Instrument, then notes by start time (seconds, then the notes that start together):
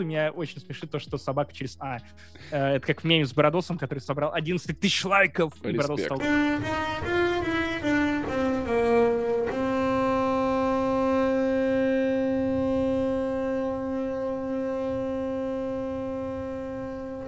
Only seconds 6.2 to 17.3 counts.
double bass
6.20 D4
6.61 D#4
7.04 F4
7.42 E4
7.82 D4
8.28 C4
8.65 A#3
9.50 C4